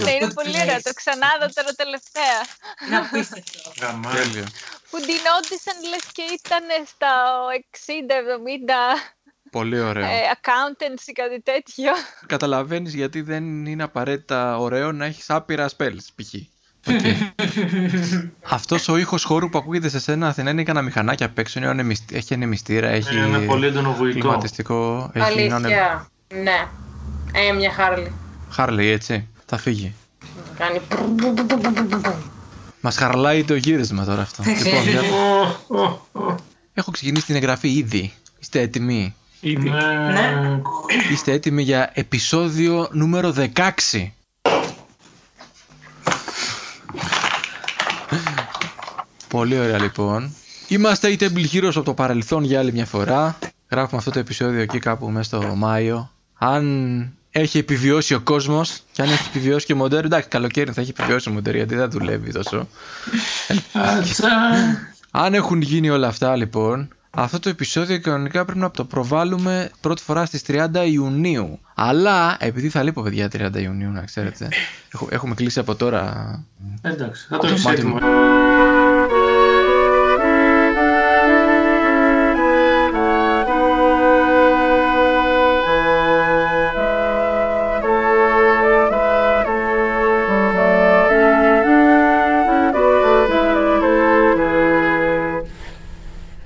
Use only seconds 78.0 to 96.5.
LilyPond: <<
  \new Staff \with { instrumentName = "flute" } { \time 4/4 \tempo 4 = 110 b'2 cis''4 d''4 | e''4 fis''4 e''2 | gis''4 fis''2.~ | fis''2 gis''2 |
e''2 cis''4. d''8 | e''4 cis''2 d''4 | e''4 fis''2 d''4 | e''8 d''8 c''4 b'2 | }
  \new Staff \with { instrumentName = "oboe" } { \time 4/4 fis'2 cis''4. b'8 | a'1 | b'4 cis''4 b'2~ | b'1~ |
b'2 a'2 | b'4 a'2.~ | a'2. b'4~ | b'4 a'4 gis'2 | }
  \new Staff \with { instrumentName = "clarinet" } { \time 4/4 d'2 fis'2 | e'4 d'4 e'2~ | e'2 dis'2~ | dis'2 e'2~ |
e'1~ | e'2. a4 | cis'4 d'4. e'8 fis'4 | e'1 | }
  \new Staff \with { instrumentName = "bassoon" } { \time 4/4 b,4 b4 ais4 b4 | cis'4 d'2 cis'4 | b4 a4 b2~ | b2 e2 |
gis2 a2 | gis4 a4. g8 fis4 | a4 d'4. cis'8 b8 a8 | gis4 a4 e2 | }
>>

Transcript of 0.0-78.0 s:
είναι, είναι Good πολύ Place. ωραίο. Το ξανάδω τώρα τελευταία. Είναι απίστευτο. Γαμάτο. Τέλειο. Που την όντισαν λες και ήταν στα 60-70 Πολύ ωραίο. ε, accountants ή κάτι τέτοιο. Καταλαβαίνεις γιατί δεν είναι απαραίτητα ωραίο να έχεις άπειρα spells, π.χ. Αυτός ο ήχος χώρου που ακούγεται σε σένα Αθηνά είναι κανένα μηχανάκι απ' έξω, είναι ανεμισ- έχει ανεμιστήρα, έχει Είναι πολύ έντονο βουητό. κλιματιστικό, έχει Αλήθεια. Ναι. Ε, μια Χάρλι. Χάρλι, έτσι, θα φύγει. Κάνει. Μας χαρλάει το γύρισμα τώρα αυτό. λοιπόν, για- Ω, ω, ω. έχω ξεκινήσει την εγγραφή ήδη. Είστε έτοιμοι; Ήδη. Ναι. Είστε έτοιμοι για επεισόδιο νούμερο 16. Πολύ ωραία λοιπόν. Είμαστε οι Temple Heroes από το παρελθόν για άλλη μια φορά. Γράφουμε αυτό το επεισόδιο εκεί κάπου μέσα στο Μάιο. Αν έχει επιβιώσει ο κόσμος και αν έχει επιβιώσει και ο Μοντέρ, εντάξει καλοκαίρι θα έχει επιβιώσει ο Μοντέρ γιατί δεν δουλεύει τόσο. Ατσα. Αν έχουν γίνει όλα αυτά λοιπόν, αυτό το επεισόδιο κανονικά πρέπει να το προβάλλουμε πρώτη φορά στις 30 Ιουνίου. Αλλά, επειδή θα λείπω παιδιά 30 Ιουνίου να ξέρετε, έχω- έχουμε κλείσει από τώρα, Εντάξει, θα το Το έχεις μάτι έτοιμο μου.